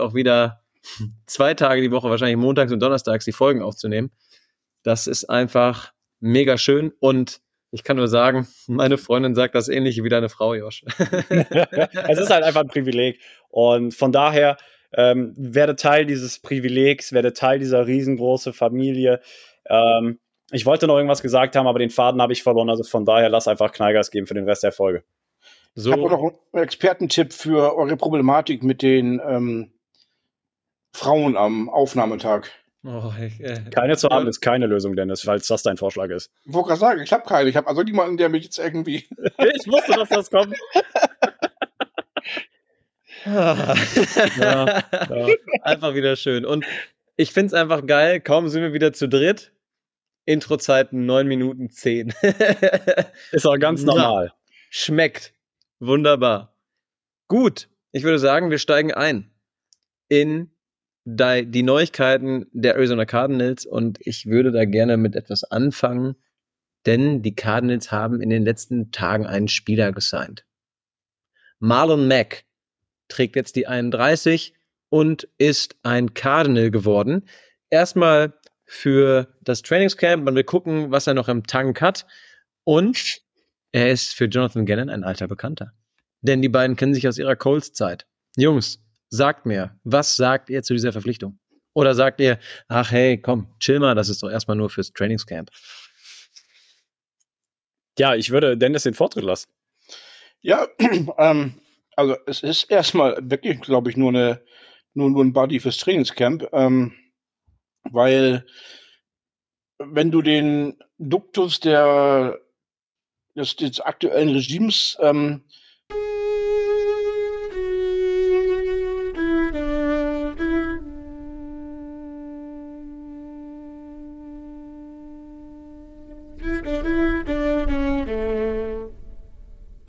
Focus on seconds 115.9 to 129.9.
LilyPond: \new Staff \with { instrumentName = "viola" } { \time 4/4 \tempo 4 = 148 gis'1 | fis'1 | e'4 d'2 e'4 | d'1~ |
d'1~ | d'1~ | d'2 e'8 d'8 e'4 | d'4 cis'4 a2 | }